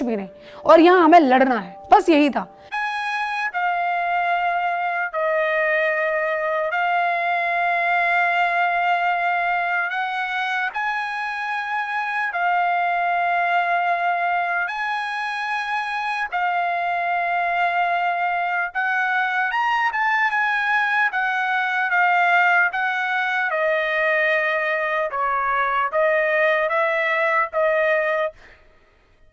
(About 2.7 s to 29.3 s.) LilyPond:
\new Staff \with { instrumentName = "trumpet" } { \time 4/4 \tempo 4 = 75 gis''4 f''2 dis''4~ | dis''4 f''2.~ | f''4 fis''4 gis''2 | f''2. gis''4~ |
gis''4 f''2. | fis''4 ais''8 a''8 gis''4 fis''4 | f''4 fis''4 dis''2 | cis''4 dis''4 e''4 dis''4 | }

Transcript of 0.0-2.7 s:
भी नहीं, और यहाँ हमें लड़ना है, बस यही था।